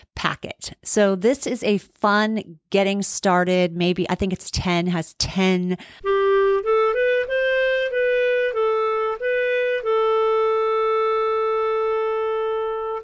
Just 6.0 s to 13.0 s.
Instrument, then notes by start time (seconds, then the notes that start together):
clarinet
6.03 G4
6.63 A4
6.94 B4
7.28 C5
7.91 B4
8.53 A4
9.19 B4
9.83 A4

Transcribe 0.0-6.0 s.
packet. So this is a fun getting started. Maybe I think it's 10, has 10